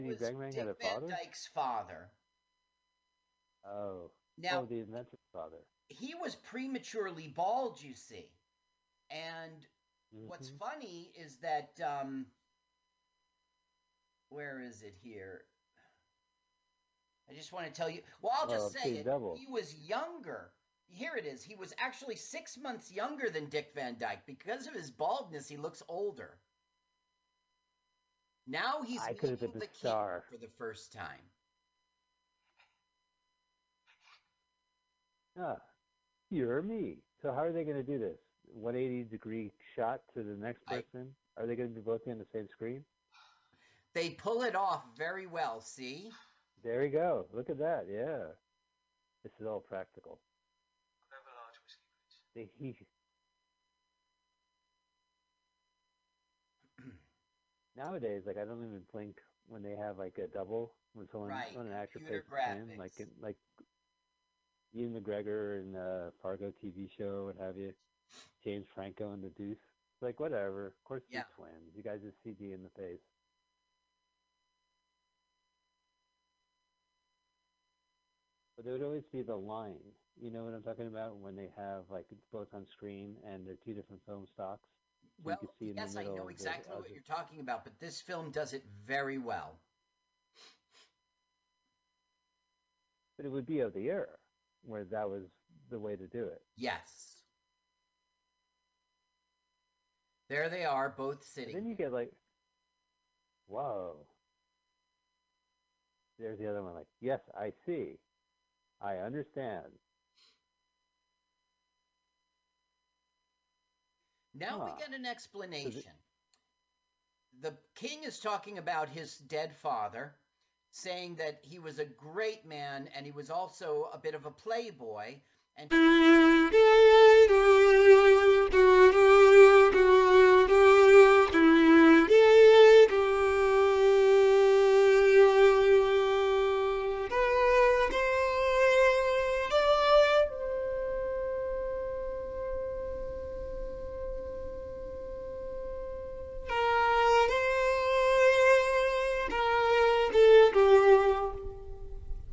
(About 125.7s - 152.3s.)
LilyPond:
\new Staff \with { instrumentName = "violin" } { \time 4/4 \tempo 4 = 75 e'4 a'4 g'4. fis'8 | g'4 fis'4 g'4 e'4 | a'4 g'2.~ | g'2~ g'16 b'4 c''8.~ |
c''4~ c''16 d''4 c''4.~ c''16~ | c''1~ | c''2 ais'4 c''4~ | c''4. ais'4 a'8 g'4 | }